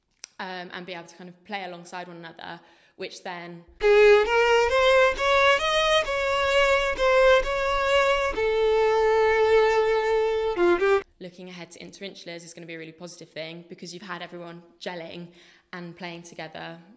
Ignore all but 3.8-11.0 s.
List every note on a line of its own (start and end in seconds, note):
3.81 4.25 G#4
4.25 4.69 A#4
4.69 5.14 C5
5.17 5.59 C#5
5.59 6.04 D#5
6.05 6.95 C#5
6.97 7.42 C5
7.43 8.33 C#5
8.35 10.56 A4
10.56 10.79 F4
10.79 11.01 G4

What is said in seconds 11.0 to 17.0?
looking ahead to interinsulars is going to be a really positive thing because you've had everyone gelling and playing together,